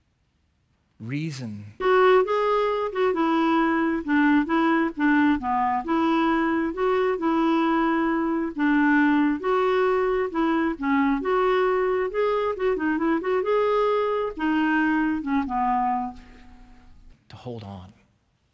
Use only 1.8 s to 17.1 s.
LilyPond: \new Staff \with { instrumentName = "clarinet" } { \time 4/4 \tempo 4 = 134 fis'4 gis'4. fis'8 e'4~ | e'4 d'4 e'4 d'4 | b4 e'2 fis'4 | e'2. d'4~ |
d'4 fis'2 e'4 | cis'4 fis'2 gis'4 | fis'8 dis'8 e'8 fis'8 gis'2 | dis'2 cis'8 b4. | }